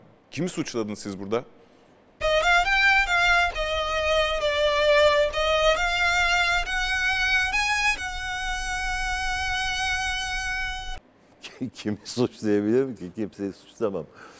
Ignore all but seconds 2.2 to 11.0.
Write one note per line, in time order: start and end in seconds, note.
2.21 2.42 D#5
2.42 2.64 F5
2.64 3.06 G5
3.06 3.51 F5
3.54 4.40 D#5
4.40 5.29 D5
5.33 5.76 D#5
5.76 6.65 F5
6.65 7.52 F#5
7.52 7.97 G#5
7.97 10.97 F#5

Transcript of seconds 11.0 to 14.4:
Kimi suçlayabilirim ki? Kimseyi suçlamam.